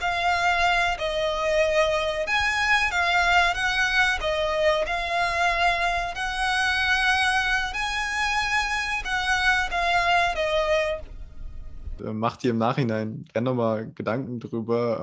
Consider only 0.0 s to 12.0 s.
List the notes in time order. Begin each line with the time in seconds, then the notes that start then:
0.00 F5
0.98 D#5
2.26 G#5
2.91 F5
3.54 F#5
4.20 D#5
4.86 F5
6.14 F#5
7.73 G#5
9.04 F#5
9.71 F5
10.35 D#5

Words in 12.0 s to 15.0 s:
Ähm, macht dir im Nachhinein gerne nochmal Gedanken drüber.